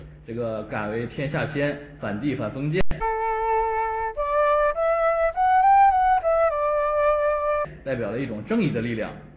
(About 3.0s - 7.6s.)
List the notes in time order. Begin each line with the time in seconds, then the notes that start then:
3.00 A4
4.15 D5
4.74 E5
5.34 F#5
5.62 G5
5.90 F#5
6.22 E5
6.50 D5